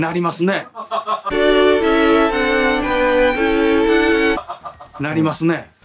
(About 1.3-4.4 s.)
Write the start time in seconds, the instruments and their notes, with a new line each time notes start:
1.30 cello D4, viola F#4, violin A4 D5
1.79 cello C#4, viola E4, violin E5
2.29 cello C4, viola D4, violin F#5
2.81 cello B3, violin B4 G5
3.35 cello C#4, viola E4, violin A4
3.87 cello D4, violin F#5
4.12 cello C#4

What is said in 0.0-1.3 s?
いなりますね。